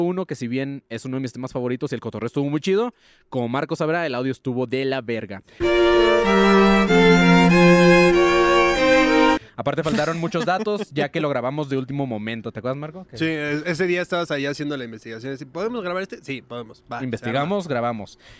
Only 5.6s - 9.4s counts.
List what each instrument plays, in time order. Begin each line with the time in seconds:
5.60 cello A#3, viola F4, violin A#4 D5
5.94 cello A3
6.23 cello G3, viola G4, violin E5
6.86 cello F3, viola C4, violin A4 F5
7.19 violin A#4
7.49 viola F4, violin C5 G#5
8.11 cello A#3, violin C#5 G5
8.76 cello C4, viola D#4, violin C5
9.06 violin A#4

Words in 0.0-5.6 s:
uno, que si bien es uno de mis temas favoritos y el cotorreo estuvo muy chido, como Marco sabrá, el audio estuvo de la verga.